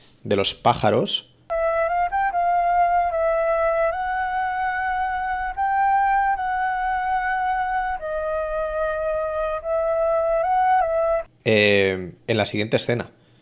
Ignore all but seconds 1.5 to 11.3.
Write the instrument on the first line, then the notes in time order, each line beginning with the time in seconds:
flute
1.50 E5
1.88 F5
2.11 G5
2.31 F5
3.11 E5
3.91 F#5
5.55 G5
6.35 F#5
7.99 D#5
9.62 E5
10.43 F#5
10.81 E5